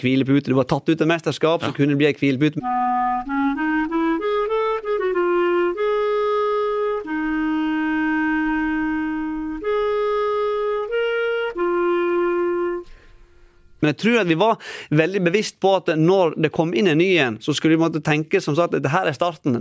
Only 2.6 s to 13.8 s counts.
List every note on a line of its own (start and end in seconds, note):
2.60 3.24 B3
3.25 3.54 C#4
3.54 3.86 D#4
3.88 4.19 E4
4.19 4.47 G#4
4.47 4.79 A4
4.83 4.98 G#4
4.98 5.13 F#4
5.13 5.74 F4
5.74 7.02 G#4
7.04 9.59 D#4
9.61 10.88 G#4
10.88 11.52 A#4
11.55 12.82 F4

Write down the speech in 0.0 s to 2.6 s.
hvilepute. Du var tatt ut et mesterskap, så kunne det bli en hvilepute.